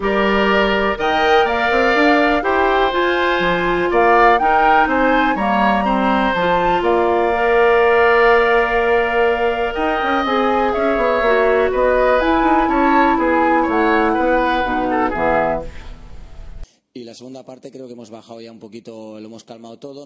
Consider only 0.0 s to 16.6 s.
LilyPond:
<<
  \new Staff \with { instrumentName = "flute" } { \time 4/4 \tempo 4 = 123 d''2 g''4 f''4~ | f''4 g''4 gis''2 | f''4 g''4 gis''4 ais''4~ | ais''4 a''4 f''2~ |
f''1 | g''4 gis''4 e''2 | dis''4 gis''4 a''4 gis''4 | fis''2. e''4 | }
  \new Staff \with { instrumentName = "oboe" } { \time 4/4 ais'2 dis''4 d''4~ | d''4 c''2. | d''4 ais'4 c''4 cis''4 | c''2 d''2~ |
d''1 | dis''2 cis''2 | b'2 cis''4 gis'4 | cis''4 b'4. a'8 gis'4 | }
  \new Staff \with { instrumentName = "clarinet" } { \time 4/4 g'2 ais'2~ | ais'4 g'4 f'2~ | f'4 dis'2 ais4 | c'4 f'2 ais'4~ |
ais'1~ | ais'4 gis'2 fis'4~ | fis'4 e'2.~ | e'2 dis'4 b4 | }
  \new Staff \with { instrumentName = "bassoon" } { \time 4/4 g2 dis4 ais8 c'8 | d'4 e'4 f'4 f4 | ais4 dis'4 c'4 g4~ | g4 f4 ais2~ |
ais1 | dis'8 cis'8 c'4 cis'8 b8 ais4 | b4 e'8 dis'8 cis'4 b4 | a4 b4 b,4 e4 | }
>>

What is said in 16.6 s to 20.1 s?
Y la segunda parte creo que hemos bajado ya un poquito, lo hemos calmado todo.